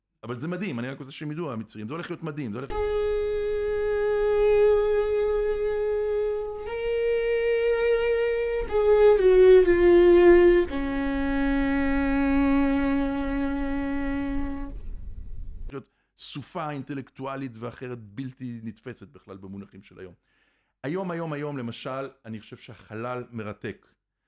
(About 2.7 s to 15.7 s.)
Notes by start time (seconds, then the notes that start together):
2.70 G#4
6.66 A#4
8.69 G#4
9.18 F#4
9.65 F4
10.70 C#4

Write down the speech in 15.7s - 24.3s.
להיות סופה אינטלקטואלית ואחרת בלתי נתפסת בכלל במונחים של היום. היום, היום, היום, למשל, אני חושב שהחלל מרתק.